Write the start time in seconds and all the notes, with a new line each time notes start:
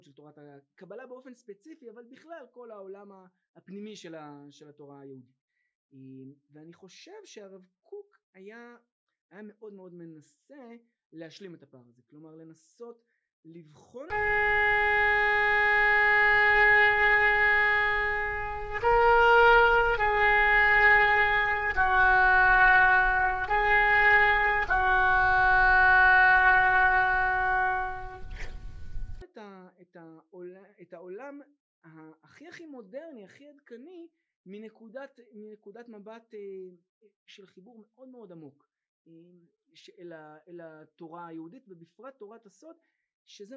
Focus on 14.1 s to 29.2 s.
14.10 G#4
18.82 A#4
19.97 G#4
21.75 F#4
23.47 G#4
24.68 F#4